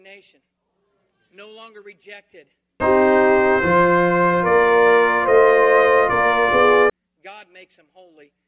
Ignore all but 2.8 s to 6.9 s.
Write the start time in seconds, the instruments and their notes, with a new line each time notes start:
2.80 tuba C4, trombone D#4, horn G4, trumpet C5
3.62 tuba F3, trombone F4, horn C5
4.43 tuba A#3, horn A#4, trumpet D5
5.25 tuba A3, horn C5, trumpet D#5
6.09 tuba A#3, horn A#4, trumpet D5
6.51 tuba B3, horn G#4